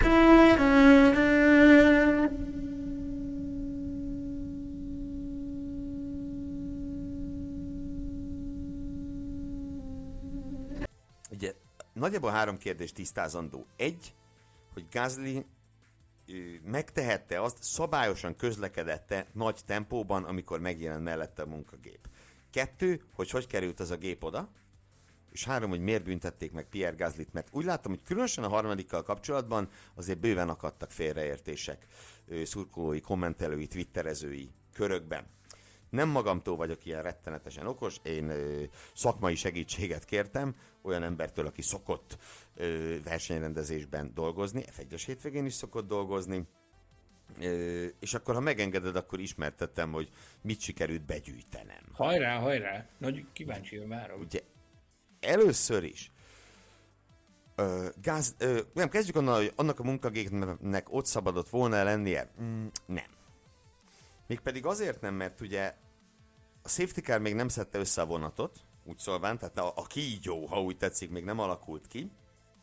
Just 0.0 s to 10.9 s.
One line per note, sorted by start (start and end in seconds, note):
0.03 0.57 E4
0.57 1.14 C#4
1.14 2.26 D4
2.26 10.83 C#4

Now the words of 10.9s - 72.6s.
Ugye nagyjából három kérdés tisztázandó. Egy, hogy Gasly megtehette azt, szabályosan közlekedette nagy tempóban, amikor megjelent mellette a munkagép. Kettő, hogy hogy került az a gép oda, és három, hogy miért büntették meg Pierre Gaslyt, mert úgy láttam, hogy különösen a harmadikkal kapcsolatban azért bőven akadtak félreértések szurkolói, kommentelői, twitterezői körökben. Nem magamtól vagyok ilyen rettenetesen okos, én ö, szakmai segítséget kértem olyan embertől, aki szokott ö, versenyrendezésben dolgozni, F1-es hétvégén is szokott dolgozni, ö, és akkor, ha megengeded, akkor ismertettem, hogy mit sikerült begyűjtenem. Hajrá, hajrá! Nagy kíváncsi várom. Ugye először is ö, gáz, ö, nem, kezdjük onnan, hogy annak a munkagépnek ott szabadott volna lennie? Mm, nem. Mégpedig azért nem, mert ugye a safety car még nem szedte össze a vonatot, úgy szólván, tehát a, a kígyó, ha úgy tetszik, még nem alakult ki,